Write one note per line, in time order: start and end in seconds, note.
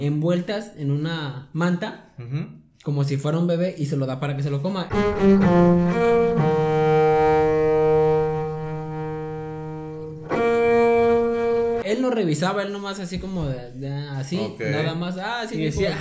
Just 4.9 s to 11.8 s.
4.93 5.17 G#3
5.18 5.43 G3
5.43 5.91 F3
5.91 6.38 A#3
6.38 10.31 D#3
10.34 11.81 A#3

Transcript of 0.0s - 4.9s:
envueltas en una manta. Como si fuera un bebé y se lo da para que se lo coma.